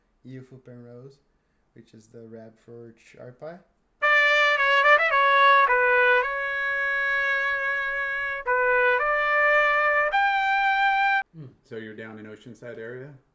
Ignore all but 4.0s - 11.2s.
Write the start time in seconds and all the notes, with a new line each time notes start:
4.02 D5
4.57 C#5
4.83 D5
4.98 E5
5.10 C#5
5.67 B4
6.22 C#5
8.46 B4
8.98 D5
10.12 G5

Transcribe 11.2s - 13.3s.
So you're down in Oceanside area,